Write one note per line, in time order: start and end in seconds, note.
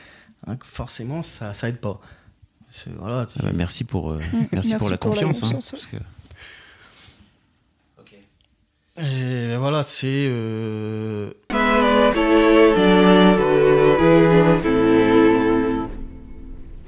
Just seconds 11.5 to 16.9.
11.50 12.12 G#3
11.50 12.13 B3
11.50 12.14 B4
11.50 11.82 E5
11.82 12.13 D5
12.13 12.75 A3
12.13 12.74 E4
12.13 13.98 A4
12.13 12.76 C#5
12.74 13.37 F#3
12.74 13.36 D4
12.74 13.37 D5
13.37 13.99 D3
13.37 13.97 F#4
13.37 14.61 B4
13.97 14.61 E3
13.97 14.28 E4
13.97 14.60 G#4
14.30 14.61 D4
14.62 15.86 A2
14.62 15.87 C4
14.62 15.87 E4
14.62 15.86 A4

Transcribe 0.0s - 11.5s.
Hein, forcément ça ça aide pas. C'est- voilà tu- Ah bah, merci pour, euh, merci, Merci pour la pour la confiance. hein, confiance, parce que- et voilà c'est euh,